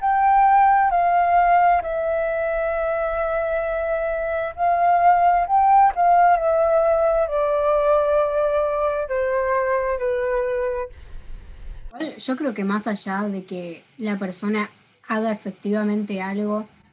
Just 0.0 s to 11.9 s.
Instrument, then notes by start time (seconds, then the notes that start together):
flute
0.00 G5
0.90 F5
1.82 E5
4.55 F5
5.47 G5
5.95 F5
6.36 E5
7.27 D5
9.08 C5
9.98 B4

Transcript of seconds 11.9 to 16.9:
Yo creo que más allá de que la persona haga efectivamente algo,